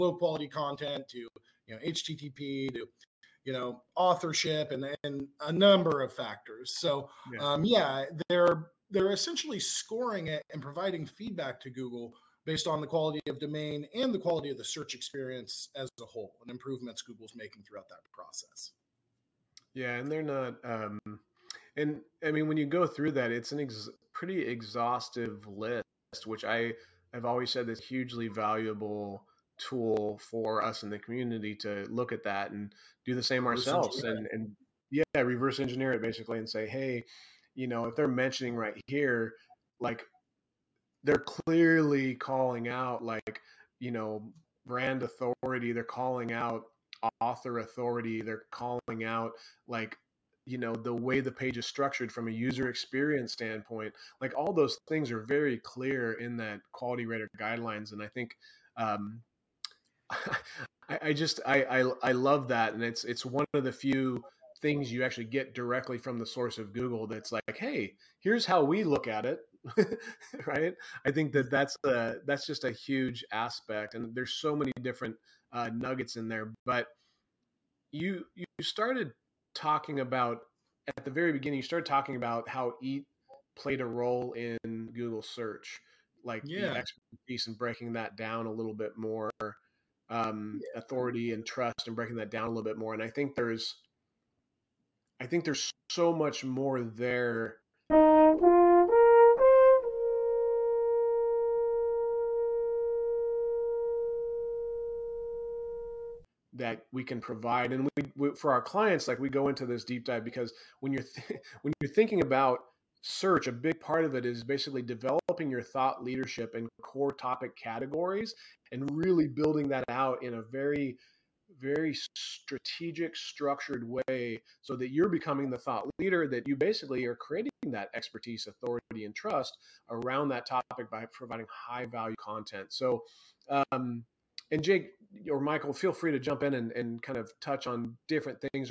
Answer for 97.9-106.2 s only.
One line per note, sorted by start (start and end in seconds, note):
97.90 98.38 D#4
98.41 98.88 F4
98.88 99.37 A#4
99.38 99.83 C5
99.83 106.22 A#4